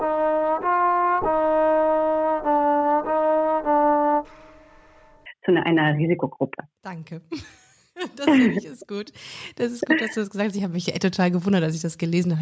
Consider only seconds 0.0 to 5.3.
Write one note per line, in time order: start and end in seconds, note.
0.00 0.61 D#4
0.61 1.22 F4
1.24 2.43 D#4
2.43 3.04 D4
3.05 3.63 D#4
3.63 4.24 D4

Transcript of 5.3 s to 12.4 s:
zu einer Risikogruppe. Danke. Das ist gut. Das ist gut, dass du das gesagt hast. Ich habe mich total gewundert, als ich das gelesen habe.